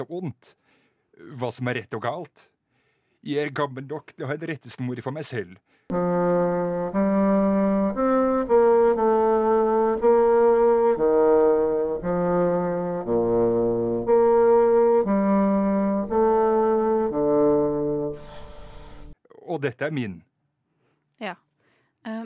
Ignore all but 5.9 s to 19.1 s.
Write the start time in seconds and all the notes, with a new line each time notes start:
5.90 F3
6.92 G3
7.94 C4
8.47 A#3
8.95 A3
10.00 A#3
10.96 D#3
12.02 F3
13.04 A#2
14.05 A#3
15.04 G3
16.09 A3
17.10 D3